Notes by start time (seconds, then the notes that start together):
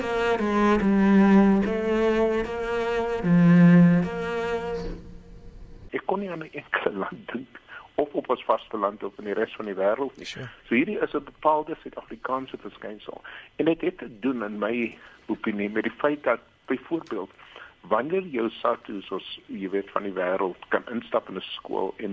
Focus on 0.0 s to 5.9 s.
0.00 A#3
0.38 G#3
0.81 G3
1.65 A3
2.44 A#3
3.23 F3
4.03 A#3